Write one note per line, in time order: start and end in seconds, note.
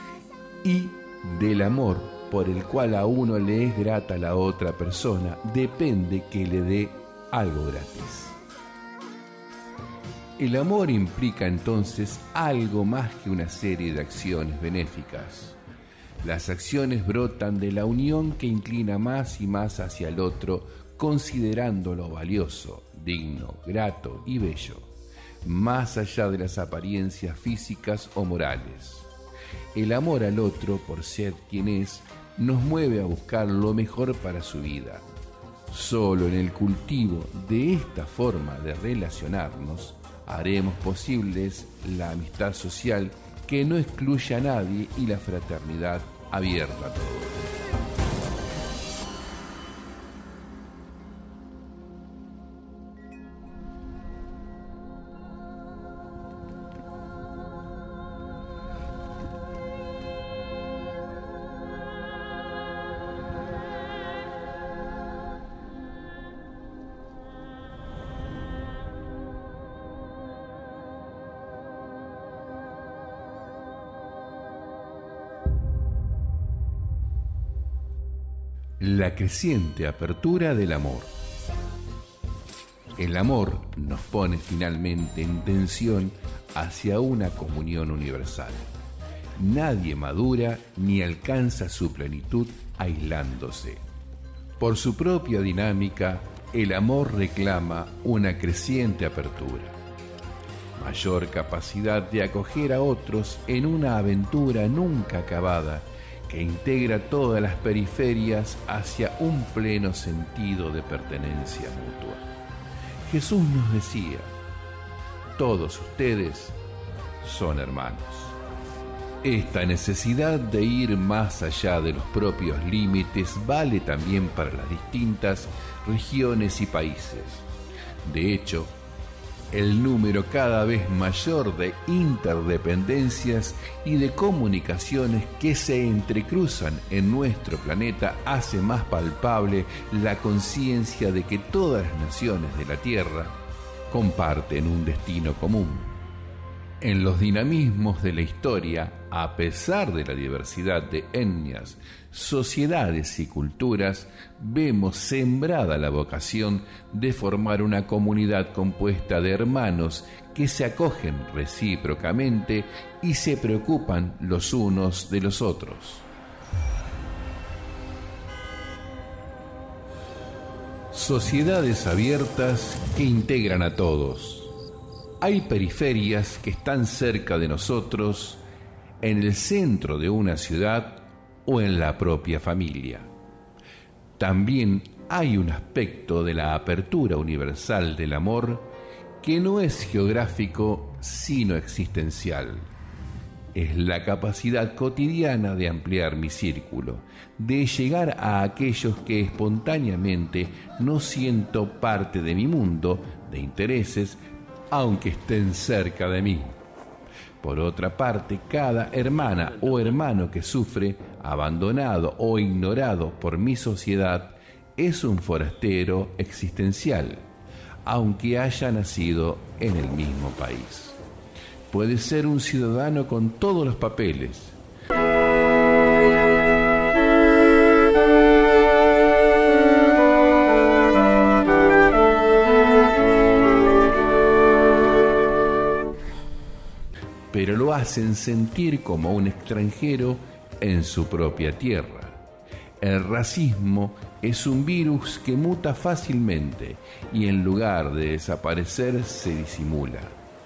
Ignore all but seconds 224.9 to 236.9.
224.90 226.92 E3
224.90 226.93 B3
224.90 226.94 G#4
224.90 227.90 E5
226.92 227.92 C#4
226.92 227.93 E4
226.92 229.94 A4
227.93 232.43 D4
227.93 229.44 D4
227.93 230.93 F#5
229.45 229.94 C#4
229.94 230.44 B3
229.94 231.44 B4
230.45 230.93 A3
230.93 231.43 G3
230.93 231.44 E5
231.44 231.91 E3
231.44 231.94 G4
231.44 231.69 F#5
231.69 231.91 G5
231.91 232.91 A3
231.91 233.42 A4
231.91 233.65 E5
232.43 232.93 B3
232.94 233.94 A2
232.94 233.94 C#4
233.42 233.92 G4
233.65 235.90 D5
233.94 235.94 D3
233.94 235.94 A3
233.94 235.94 F#4